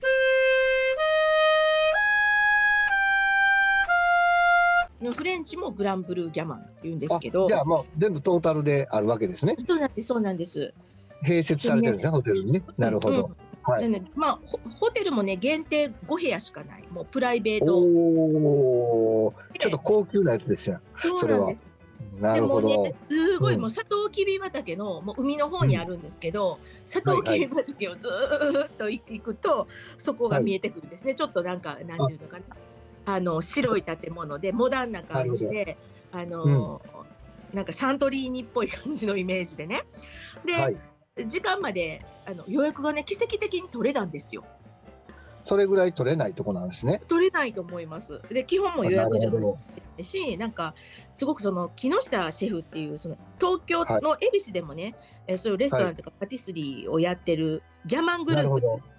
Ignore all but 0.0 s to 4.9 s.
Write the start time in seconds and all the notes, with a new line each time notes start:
0.02 C5
0.97 D#5
1.93 G#5
2.89 G5
3.87 F5